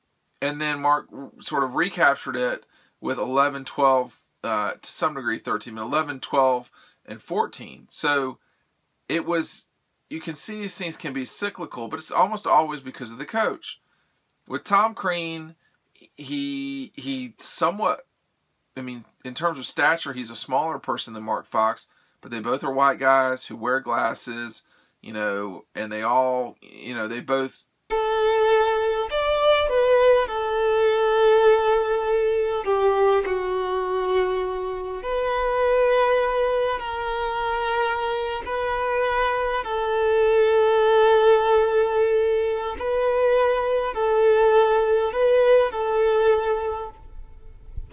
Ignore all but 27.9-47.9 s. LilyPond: \new Staff \with { instrumentName = "violin" } { \time 4/4 \tempo 4 = 101 a'2 d''4 b'4 | a'1 | g'4 fis'2. | b'2. ais'4~ |
ais'4.~ ais'16 b'2 a'16~ | a'1~ | a'4 b'2 a'4~ | a'4 b'4 a'2 | }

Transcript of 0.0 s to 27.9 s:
and then Mark sort of recaptured it with 11, 12, uh, to some degree 13, but 11, 12, and 14. So it was you can see these things can be cyclical, but it's almost always because of the coach. With Tom Crean, he he somewhat I mean, in terms of stature, he's a smaller person than Mark Fox, but they both are white guys who wear glasses, you know, and they all, you know, they both